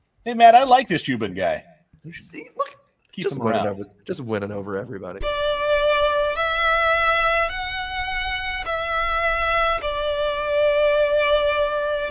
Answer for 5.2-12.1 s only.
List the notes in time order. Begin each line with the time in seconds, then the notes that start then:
5.22 D5
6.35 E5
7.49 F#5
8.65 E5
9.82 D5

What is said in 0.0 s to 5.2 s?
Hey, Matt, I like this Cuban guy. See, look, Keep just him winning around. over, just winning over everybody.